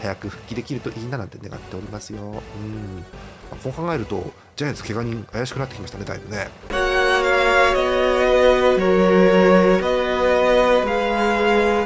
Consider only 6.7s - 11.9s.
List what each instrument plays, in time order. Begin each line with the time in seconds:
6.70 cello A#3, viola F#4, violin C#5 F#5
7.23 violin F5
7.74 cello B3, violin D#5
8.28 violin B4
8.76 cello F#3, violin A#4 C#5
9.80 cello B3, violin B4 D#5
10.82 cello G#3, viola G#4, violin F5